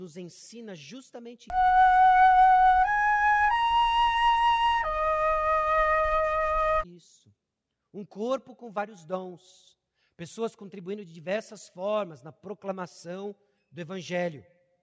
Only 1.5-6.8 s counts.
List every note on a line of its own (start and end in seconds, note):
1.50 2.83 F#5
2.84 3.49 G#5
3.49 4.83 A#5
4.83 6.83 D#5